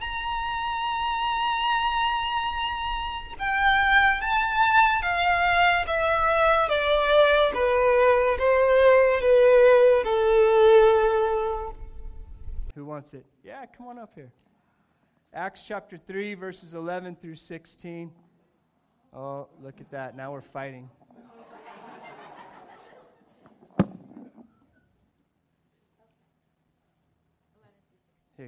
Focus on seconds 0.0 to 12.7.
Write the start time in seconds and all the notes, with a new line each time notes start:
0.00 A#5
3.39 G5
4.20 A5
5.02 F5
5.87 E5
6.68 D5
7.54 B4
8.38 C5
9.20 B4
10.03 A4